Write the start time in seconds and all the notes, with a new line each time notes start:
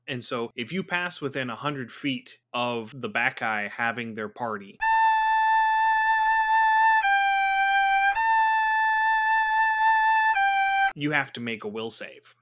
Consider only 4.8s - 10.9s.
4.80 A5
7.02 G5
8.14 A5
10.35 G5